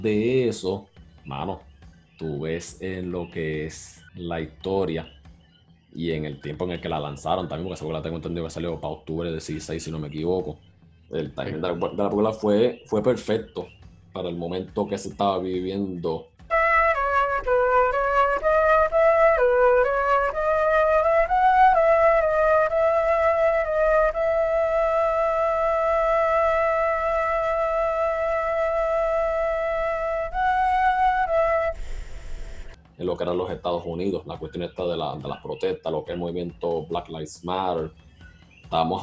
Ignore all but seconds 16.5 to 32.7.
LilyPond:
\new Staff \with { instrumentName = "flute" } { \time 4/4 \tempo 4 = 126 e''4 cis''4 b'4 cis''4 | dis''4 e''4 b'4 cis''4 | dis''4. e''8 fis''4 e''4 | dis''4 e''2 dis''4 |
e''1~ | e''1~ | e''1~ | e''4 fis''2 e''4 | }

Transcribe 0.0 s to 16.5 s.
de eso, mano, tú ves en lo que es la historia y en el tiempo en el que la lanzaron también, porque seguro la tengo entendido que salió para octubre de 16, si no me equivoco. El timing de la, película fue, fue perfecto para el momento que se estaba viviendo